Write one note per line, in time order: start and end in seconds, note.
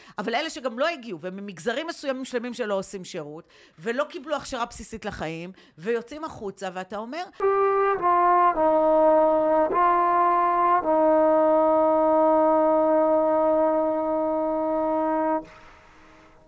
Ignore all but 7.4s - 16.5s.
7.40 7.98 G4
7.98 8.54 F4
8.54 9.70 D#4
9.71 10.82 F4
10.82 15.44 D#4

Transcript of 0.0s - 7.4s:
אבל אלה שגם לא הגיעו, וממגזרים מסוימים שלמים שלא עושים שירות, ולא קיבלו הכשרה בסיסית לחיים, ויוצאים החוצה, ואתה אומר,